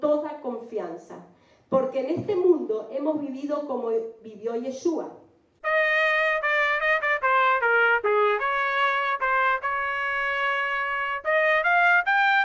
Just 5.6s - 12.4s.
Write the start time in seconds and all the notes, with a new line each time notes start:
5.63 D#5
6.42 D5
6.80 D#5
7.01 D5
7.22 C5
7.61 A#4
8.04 G#4
8.39 C#5
9.20 C5
9.62 C#5
11.24 D#5
11.63 F5
12.05 G5